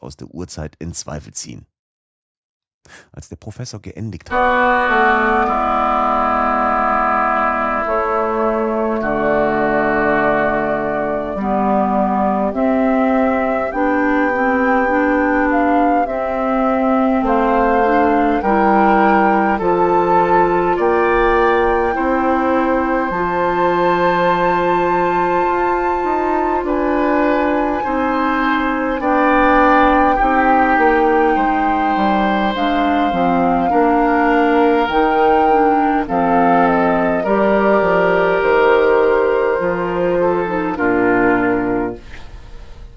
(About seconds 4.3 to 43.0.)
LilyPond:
<<
  \new Staff \with { instrumentName = "flute" } { \time 4/4 \tempo 4 = 51 d''2. cis''4 | d''2. e''4 | g''4. f''8 e''4 f''4 | g''4 a''4 g''2 |
a''2. gis''4~ | gis''4 g''2. | f''2 g''4 f''8 dis''8 | d''4 c''2 ais'4 | }
  \new Staff \with { instrumentName = "oboe" } { \time 4/4 fis'4 e'2. | fis'2 g'2~ | g'2. c''4 | ais'4 a'4 d''4 c''4~ |
c''2. b'4 | c''4 d''4 g'4 c''4~ | c''4 ais'2 a'4 | ais'2~ ais'8 a'8 f'4 | }
  \new Staff \with { instrumentName = "clarinet" } { \time 4/4 b2. a4~ | a2 b4 c'4 | d'8 c'8 d'4 c'4. d'8 | e'4 f'2 e'4 |
f'1 | dis'4 d'4 dis'2 | d'8 c'8 d'4 dis'8 d'8 c'4 | g'2 f'8. dis'16 d'4 | }
  \new Staff \with { instrumentName = "bassoon" } { \time 4/4 b8 a8 gis2 a4 | d2 g4 c'4 | b2 c'4 a4 | g4 f4 ais4 c'4 |
f2 f'8 dis'8 d'4 | c'4 b4 c'8 ais8 gis8 g8 | gis8 f8 ais4 dis4 f4 | g8 f8 dis4 f4 ais,4 | }
>>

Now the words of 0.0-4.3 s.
aus der Urzeit in Zweifel ziehen. Als der Professor geendigt